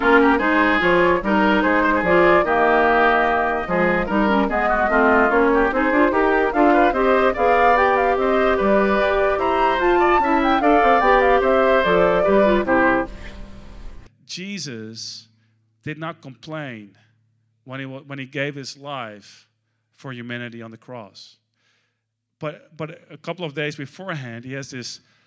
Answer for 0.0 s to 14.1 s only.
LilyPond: <<
  \new Staff \with { instrumentName = "flute" } { \time 4/4 \tempo 4 = 147 ais'4 c''4 cis''4 ais'4 | c''4 d''4 dis''2~ | dis''2 ais'4 dis''4~ | dis''4 cis''4 c''4 ais'4 |
f''4 dis''4 f''4 g''8 f''8 | dis''4 d''2 ais''4 | a''4. g''8 f''4 g''8 f''8 | e''4 d''2 c''4 | }
  \new Staff \with { instrumentName = "oboe" } { \time 4/4 f'8 g'8 gis'2 ais'4 | gis'8 c''16 gis'4~ gis'16 g'2~ | g'4 gis'4 ais'4 gis'8 fis'8 | f'4. g'8 gis'4 g'4 |
a'8 b'8 c''4 d''2 | c''4 b'2 c''4~ | c''8 d''8 e''4 d''2 | c''2 b'4 g'4 | }
  \new Staff \with { instrumentName = "clarinet" } { \time 4/4 cis'4 dis'4 f'4 dis'4~ | dis'4 f'4 ais2~ | ais4 gis4 dis'8 cis'8 b4 | c'4 cis'4 dis'8 f'8 g'4 |
f'4 g'4 gis'4 g'4~ | g'1 | f'4 e'4 a'4 g'4~ | g'4 a'4 g'8 f'8 e'4 | }
  \new Staff \with { instrumentName = "bassoon" } { \time 4/4 ais4 gis4 f4 g4 | gis4 f4 dis2~ | dis4 f4 g4 gis4 | a4 ais4 c'8 d'8 dis'4 |
d'4 c'4 b2 | c'4 g4 g'4 e'4 | f'4 cis'4 d'8 c'8 b4 | c'4 f4 g4 c4 | }
>>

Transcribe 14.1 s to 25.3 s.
Jesus did not complain when he, when he gave his life for humanity on the cross. But, but a couple of days beforehand, he has this